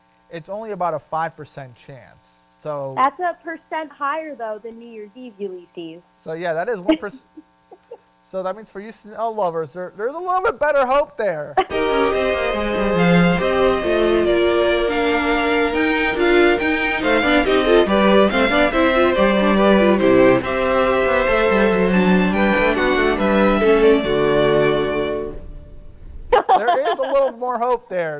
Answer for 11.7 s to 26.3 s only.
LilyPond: <<
  \new Staff \with { instrumentName = "violin" } { \time 4/4 \tempo 4 = 141 dis''2. f''4 | dis''2 d''4. f''8~ | f''4. g''4 f''4 g''8~ | g''8 f''4 dis''4 d''4 f''8~ |
f''8 e''4 d''2 c''8~ | c''8 e''2.~ e''8 | a''4 g''4 fis''4 e''4~ | e''8 d''2.~ d''8 | }
  \new Staff \with { instrumentName = "violin" } { \time 4/4 ais'4 c''2.~ | c''2 ais'2~ | ais'1~ | ais'8 c''8 d''8 g'8 a'8 b'4 c''8 |
d''8 c''2 b'4 g'8~ | g'8 c''2.~ c''8~ | c''4 b'4 fis'4 b'4 | a'4 fis'2. | }
  \new Staff \with { instrumentName = "viola" } { \time 4/4 g'2 gis'2 | g'4 f'2~ f'8 d'8~ | d'4. dis'4 f'4 dis'8~ | dis'4 d'8 dis'8 f'8 g'4 c'8 |
d'8 e'8 f'8 g'8 d'8 g'8 f'8 e'8~ | e'8 g'2 a'4. | d'1 | cis'4 a2. | }
  \new Staff \with { instrumentName = "cello" } { \time 4/4 dis'8 cis'8 c'8 ais8 gis8 g8 f4 | c'4 a4 ais2~ | ais4. dis'4 d'4 dis'8~ | dis'8 a8 b8 c'4 g4 a8 |
b8 c'4 g2 c8~ | c8 c'4. b8 a8 g8 fis8~ | fis4 g8 a8 b8 a8 g4 | a4 d2. | }
>>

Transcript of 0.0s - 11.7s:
it's only about a 5% chance. So, That's a percent higher, though, than New Year's Eve Ulysses. so yeah, that is 1%. so that means for you snow lovers, there, there's a little bit better hope there.